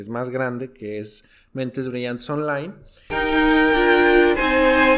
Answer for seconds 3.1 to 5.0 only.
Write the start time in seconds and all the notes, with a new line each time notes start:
3.10 D#4 A#4 G5
3.72 D4 F4
4.35 C4 D#4 C5 G#5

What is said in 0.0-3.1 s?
es más grande, que es Mentes Brillantes Online,